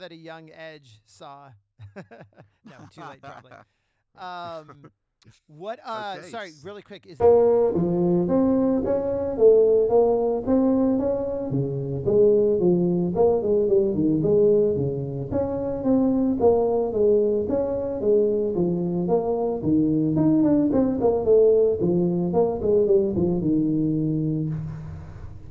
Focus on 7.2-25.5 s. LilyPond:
\new Staff \with { instrumentName = "tuba" } { \time 4/4 \tempo 4 = 111 ais4 f4 c'4 cis'4 | a4 ais4 c'4 cis'4 | cis4 gis4 f4 ais8 gis8 | g8 dis8 gis4 cis4 cis'4 |
c'4 ais4 gis4 cis'4 | gis4 f4 ais4 dis4 | dis'8 d'8 c'8 ais8 a4 f4 | ais8 gis8 g8 f8 dis2 | }